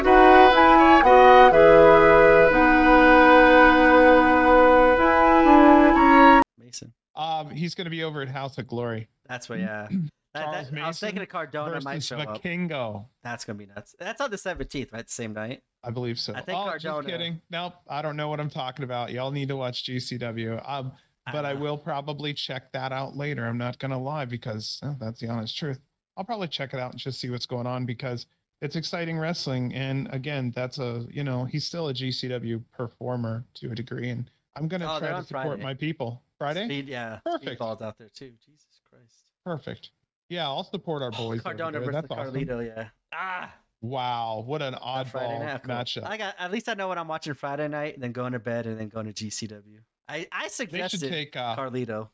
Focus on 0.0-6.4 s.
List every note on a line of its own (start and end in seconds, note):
0.00 0.51 D#4
0.00 0.49 F#4
0.00 0.78 B4
0.00 0.53 F#5
0.51 1.00 E4
0.51 1.01 E4
0.51 1.03 G#5
0.78 1.03 C#5
1.02 1.51 B3
1.02 1.50 F#4
1.02 1.51 D#5
1.02 1.52 F#5
1.50 2.49 E3
1.50 2.49 G#4
1.50 5.94 B4
1.50 2.50 E5
2.49 4.96 B3
2.49 4.95 D#4
2.49 4.97 F#5
4.97 5.44 E4
4.97 6.42 E4
4.97 5.96 G#5
5.44 5.93 D4
5.94 6.42 C#4
5.94 6.42 C#5
5.94 6.42 A#5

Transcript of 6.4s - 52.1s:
Mason. um he's going to be over at house of glory That's what. Yeah. That, that, I was thinking of Cardona might show up. Vikingo. That's gonna be nuts. That's on the seventeenth, right? The same night. I believe so. I think oh, Cardona- just kidding. Nope, I don't know what I'm talking about. Y'all need to watch GCW. Um, but I Uh, will probably check that out later. I'm not gonna lie because uh, that's the honest truth. I'll probably check it out and just see what's going on because it's exciting wrestling. And again, that's a you know he's still a GCW performer to a degree, and I'm gonna Oh, try to support Friday. my people. Friday, Speed, yeah. Perfect. Speedball's out there too. Jesus Christ. perfect. Yeah, I'll support our boys. over Cardona versus That's awesome. Carlito. Yeah. Ah. Wow, what an oddball. Matchup. I got. At least I know what I'm watching Friday night, and then going to bed, and then going to GCW. I I suggested They should take uh, Carlito.